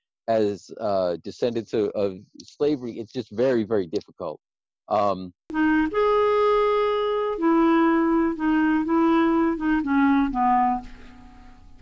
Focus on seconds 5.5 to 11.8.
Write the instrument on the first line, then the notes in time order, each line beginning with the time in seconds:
clarinet
5.50 D#4
5.91 G#4
7.38 E4
8.35 D#4
8.84 E4
9.57 D#4
9.82 C#4
10.31 B3